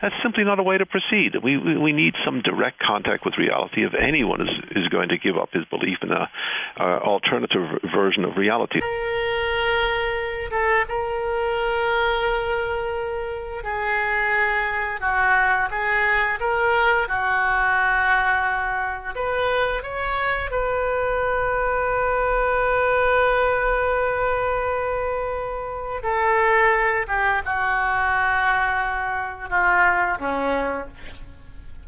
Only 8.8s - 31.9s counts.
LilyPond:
\new Staff \with { instrumentName = "oboe" } { \time 4/4 \tempo 4 = 87 ais'2~ ais'8 a'8 ais'4~ | ais'2. gis'4~ | gis'4 fis'4 gis'4 ais'4 | fis'2. b'4 |
cis''4 b'2.~ | b'1~ | b'4 a'4. g'8 fis'4~ | fis'2 f'4 cis'4 | }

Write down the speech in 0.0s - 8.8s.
That's simply not a way to proceed. We, we, we need some direct contact with reality if anyone is, is going to give up his belief in an alternative version of reality.